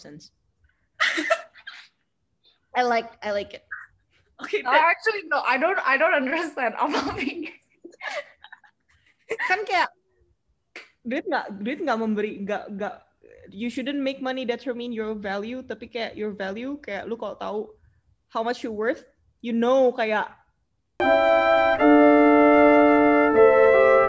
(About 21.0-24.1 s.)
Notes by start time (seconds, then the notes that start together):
21.00 C#4 E4 E5 G5
21.78 D4 A4 D5 F5
23.33 A3 C5 E5
23.73 G4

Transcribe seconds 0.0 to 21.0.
sense. I like I like it. oke I actually no, I don't I don't understand. Apa Kan kayak duit nggak duit nggak memberi nggak nggak you shouldn't make money determine your value tapi kayak your value kayak lu kalau tahu how much you worth you know kayak